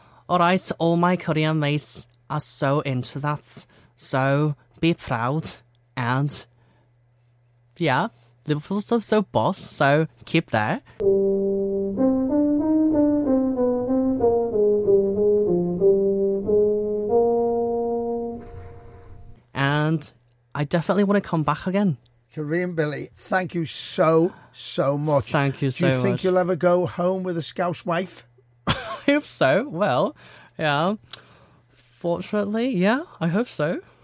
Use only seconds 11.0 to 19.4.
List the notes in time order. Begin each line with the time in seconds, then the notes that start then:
11.00 G3
11.97 C4
12.29 D4
12.59 D#4
12.93 D4
13.26 C4
13.55 B3
13.87 C4
14.20 A#3
14.51 G#3
14.85 G3
15.14 G#3
15.47 F3
15.79 G3
16.45 G#3
17.08 A#3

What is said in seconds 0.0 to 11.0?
Alright, all my Korean mates are so into that. So be proud and yeah, Liverpool's so, so boss, so keep there.